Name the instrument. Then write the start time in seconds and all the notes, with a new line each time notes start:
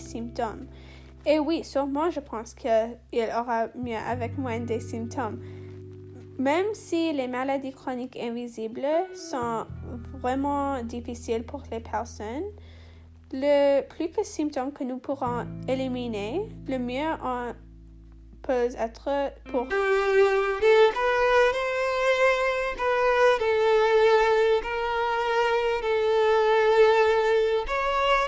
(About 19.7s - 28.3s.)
violin
19.70 G4
20.60 A4
20.94 B4
21.52 C5
22.78 B4
23.39 A4
24.62 A#4
25.81 A4
27.67 C#5